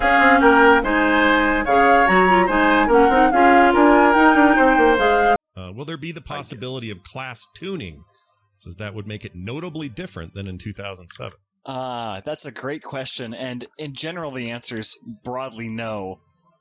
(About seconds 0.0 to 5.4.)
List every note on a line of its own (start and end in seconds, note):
0.00 0.19 C#4
0.00 0.82 C#4
0.00 0.39 G#4
0.00 0.40 F5
0.19 0.40 C4
0.40 0.82 A#3
0.40 0.82 A#4
0.40 0.82 G5
0.82 1.66 G#3
0.82 1.65 D#4
0.82 1.65 C5
0.82 1.65 G#5
1.65 2.07 C#3
1.65 2.07 G#4
1.65 2.46 C#5
1.65 2.07 F5
2.07 2.49 F#3
2.07 2.27 F#4
2.07 2.48 A#5
2.28 2.47 F4
2.46 2.87 G#3
2.46 2.89 D#4
2.46 2.87 C5
2.46 2.90 G#5
2.87 3.08 A#3
2.87 3.09 C#4
2.87 3.28 A#4
2.87 3.31 F#5
3.09 3.29 C4
3.09 3.32 D#4
3.31 3.74 C#4
3.31 4.14 F4
3.31 3.73 G#4
3.31 3.72 F5
3.73 4.15 D4
3.73 4.55 A#4
3.73 4.12 G#5
4.12 4.96 D#4
4.12 4.34 D#4
4.12 4.95 G5
4.34 4.55 D4
4.56 4.77 C4
4.56 5.36 C5
4.77 4.98 A#3
4.97 5.36 G#3
4.97 5.36 G#4
4.97 5.36 F5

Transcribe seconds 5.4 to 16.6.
uh, will there be the possibility of class tuning? Says that would make it notably different than in 2007. Uh, that's a great question. And in general, the answer is broadly no